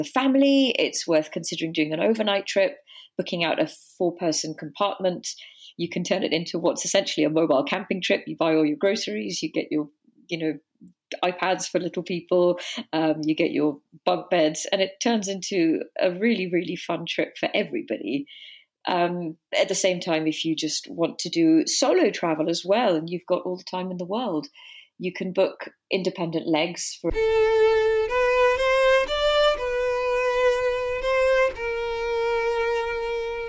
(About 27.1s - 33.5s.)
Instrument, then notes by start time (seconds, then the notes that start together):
violin
27.14 A4
28.08 B4
28.57 C5
29.07 D5
29.57 B4
31.01 C5
31.55 A#4